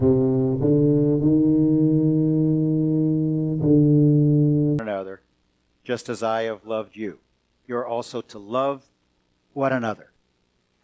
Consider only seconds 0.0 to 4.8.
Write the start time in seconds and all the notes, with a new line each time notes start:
0.00 C3
0.60 D3
1.21 D#3
3.61 D3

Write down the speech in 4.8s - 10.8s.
another just as I have loved you. You are also to love one another.